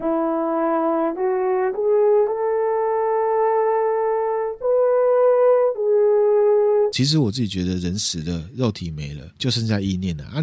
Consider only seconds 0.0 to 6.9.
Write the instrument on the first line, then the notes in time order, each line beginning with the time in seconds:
horn
0.00 E4
1.15 F#4
1.74 G#4
2.27 A4
4.60 B4
5.75 G#4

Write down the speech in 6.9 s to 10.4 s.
其实我自己觉得人死了，肉体没了，就剩下意念了啊。